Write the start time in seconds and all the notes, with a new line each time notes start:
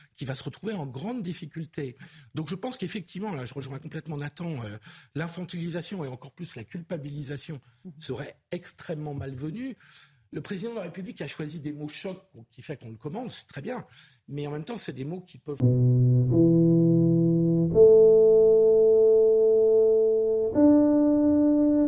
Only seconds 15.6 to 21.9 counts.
15.60 B2
16.30 E3
17.73 A3
20.54 D4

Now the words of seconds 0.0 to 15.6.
qui va se retrouver en grande difficulté. Donc, je pense qu'effectivement, là, je rejoins complètement Nathan, l'infantilisation et encore plus la culpabilisation serait extrêmement malvenue. Le président de la République a choisi des mots chocs qui fait qu'on le commande, c'est très bien, mais en même temps, c'est des mots qui peuvent